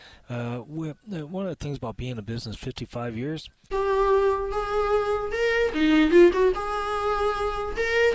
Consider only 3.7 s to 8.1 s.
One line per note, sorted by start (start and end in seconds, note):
3.71 4.51 G4
4.51 5.32 G#4
5.32 5.72 A#4
5.74 6.10 D#4
6.10 6.31 F4
6.32 6.52 F#4
6.54 7.76 G#4
7.77 8.15 A#4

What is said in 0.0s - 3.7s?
Uh, one of the things about being in business 55 years,